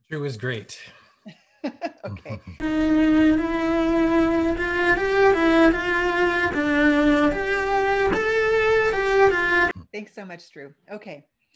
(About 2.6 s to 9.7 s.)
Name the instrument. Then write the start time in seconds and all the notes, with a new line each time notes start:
cello
2.60 D#4
3.38 E4
4.57 F4
4.96 G4
5.33 E4
5.72 F4
6.54 D4
7.31 G4
8.13 A4
8.92 G4
9.30 F4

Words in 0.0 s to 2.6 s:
Drew is great. okay.